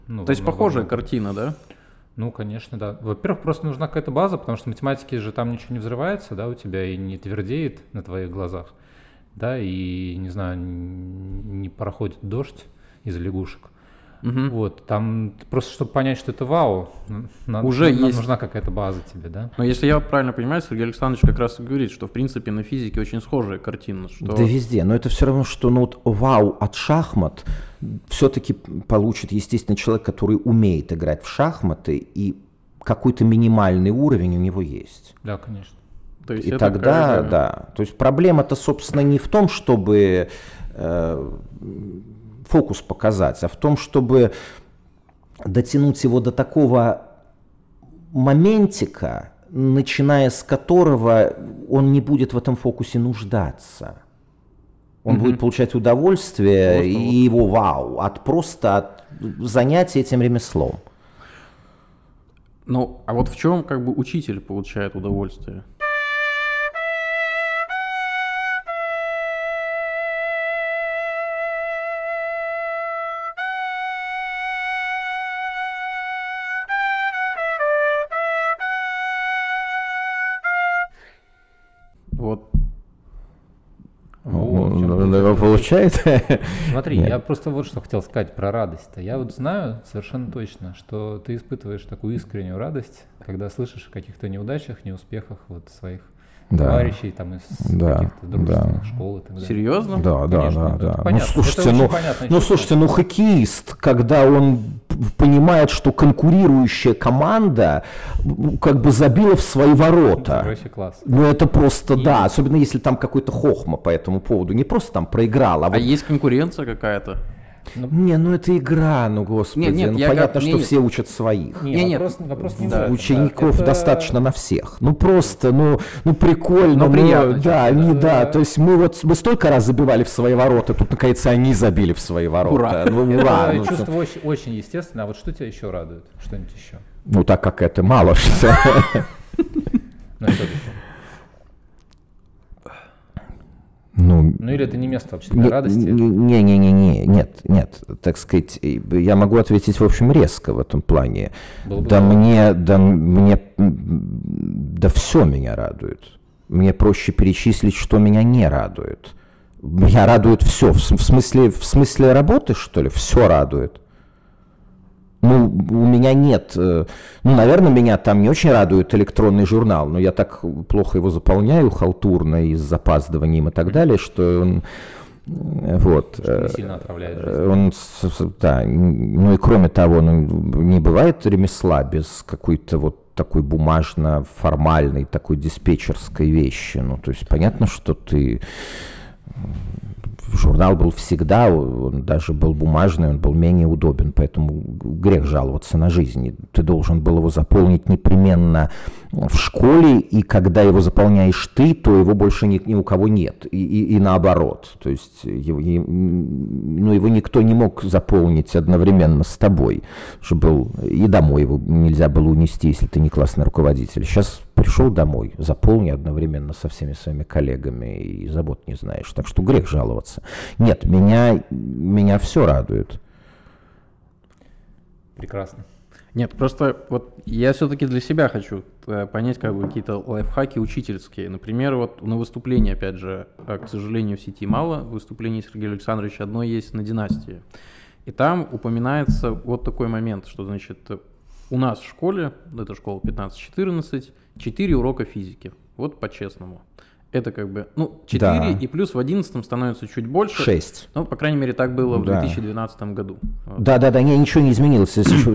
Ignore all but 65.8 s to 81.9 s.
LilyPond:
\new Staff \with { instrumentName = "trumpet" } { \time 4/4 \tempo 4 = 127 d''2 e''2 | fis''2 e''2~ | e''1~ | e''1 |
fis''1~ | fis''2. g''4 | fis''8 e''8 d''4 e''4 fis''4~ | fis''2. f''4 | }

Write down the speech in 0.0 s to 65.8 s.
Ну, То есть похожая много. картина, да? Ну, конечно, да. Во-первых, просто нужна какая-то база, потому что математики же там ничего не взрывается, да, у тебя и не твердеет на твоих глазах, да, и, не знаю, не проходит дождь из лягушек. Угу. Вот, там просто, чтобы понять, что это вау, надо, уже надо, есть... нужна какая-то база тебе, да? Но если я правильно понимаю, Сергей Александрович как раз и говорит, что в принципе на физике очень схожая картина. Что... Да везде, но это все равно, что ну вот вау от шахмат все-таки получит, естественно, человек, который умеет играть в шахматы и какой-то минимальный уровень у него есть. Да, конечно. То есть и тогда, да. То есть проблема-то, собственно, не в том, чтобы э, фокус показать, а в том, чтобы дотянуть его до такого моментика, начиная с которого он не будет в этом фокусе нуждаться. Он mm будет получать удовольствие просто и его вау от просто от занятия этим ремеслом. Ну, а вот в чем как бы учитель получает удовольствие?